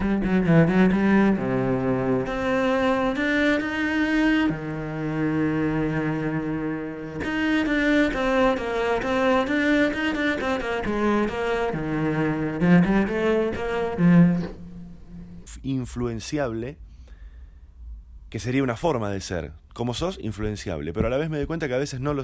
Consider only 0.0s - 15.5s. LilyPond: \new Staff \with { instrumentName = "cello" } { \time 4/4 \tempo 4 = 133 g8 fis8 e8 fis8 g4 c4~ | c4 c'2 d'4 | dis'2 dis2~ | dis1 |
dis'4 d'4 c'4 ais4 | c'4 d'4 dis'8 d'8 c'8 ais8 | gis4 ais4 dis2 | f8 g8 a4 ais4 f4 | }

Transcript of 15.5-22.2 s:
influenciable, que sería una forma de ser. Como sos, influenciable, pero a la vez me doy cuenta que a veces no lo